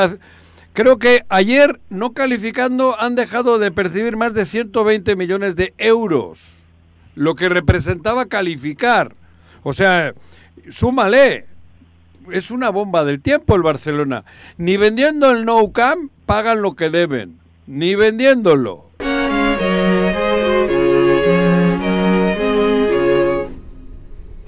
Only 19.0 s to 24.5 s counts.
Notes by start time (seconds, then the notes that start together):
19.00 A#3 C#4 C#5 F#5
19.29 G#3 F5
19.57 F#3 A#4 D#5
20.13 G#3 G#4 C5
20.41 F#4
20.67 C#3 F4 G#4 C#5
21.22 F3 C#4
21.78 F#3 A#4 D#5
22.33 G#3 C4 G#4
22.87 C#3 F4 C#5